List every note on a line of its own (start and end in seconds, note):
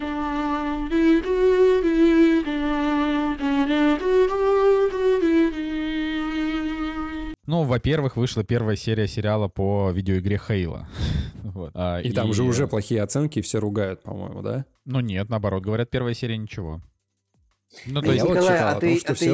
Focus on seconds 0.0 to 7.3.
0.00 0.90 D4
0.90 1.21 E4
1.24 1.82 F#4
1.82 2.43 E4
2.44 3.36 D4
3.39 3.67 C#4
3.67 3.97 D4
4.00 4.28 F#4
4.28 4.89 G4
4.91 5.20 F#4
5.20 5.51 E4
5.51 7.34 D#4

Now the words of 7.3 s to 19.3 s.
Ну, во-первых, вышла первая серия сериала по видеоигре Хейла. Вот. А, И, там же уже плохие оценки, и все ругают, по-моему, да? Ну нет, наоборот, говорят, первая серия ничего. Ну, то А есть я вот Николай, читал а о ты, том, что а все